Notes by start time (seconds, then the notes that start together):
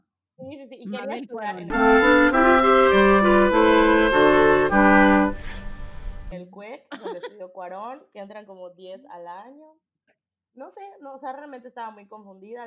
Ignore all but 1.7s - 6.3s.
1.70 A3 C4 A4 F5
1.99 B3 D4
2.29 C4 E4 G4 E5
2.42 F4
2.62 G4 C5
2.90 G3 D5
3.21 F4 B4
3.50 A3 E4 C5
4.10 D3 F#4 A4
4.69 G3 D4 G4 B4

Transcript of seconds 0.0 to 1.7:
Sí, sí, sí. Y quería Mabel estudiar en Cuarón.